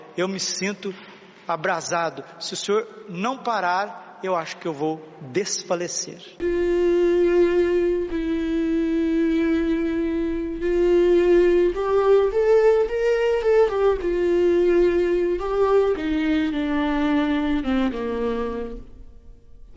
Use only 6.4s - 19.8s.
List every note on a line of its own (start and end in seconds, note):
6.40 8.08 F4
8.10 10.61 E4
10.61 11.73 F4
11.74 12.30 G4
12.32 12.88 A4
12.88 13.41 A#4
13.41 13.69 A4
13.69 13.97 G4
14.01 15.39 F4
15.39 15.95 G4
15.96 16.52 D#4
16.52 17.63 D4
17.63 17.91 C4
17.92 18.76 A#3